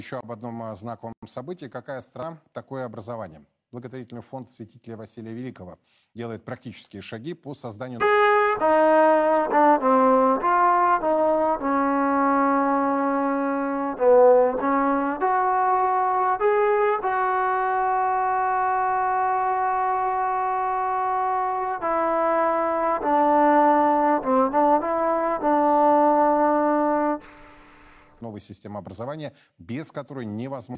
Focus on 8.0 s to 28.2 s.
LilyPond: \new Staff \with { instrumentName = "trombone" } { \time 4/4 \tempo 4 = 100 gis'4 dis'4. d'8 c'4 | f'4 dis'4 cis'2~ | cis'2 b4 cis'4 | fis'2 gis'4 fis'4~ |
fis'1~ | fis'2. e'4~ | e'4 d'2 c'8 d'8 | e'4 d'2. | }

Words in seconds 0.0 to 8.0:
еще об одном а, знаковом событии. Какая страна, такое образование. Благотворительный фонд святителя Василия Великого делает практические шаги по созданию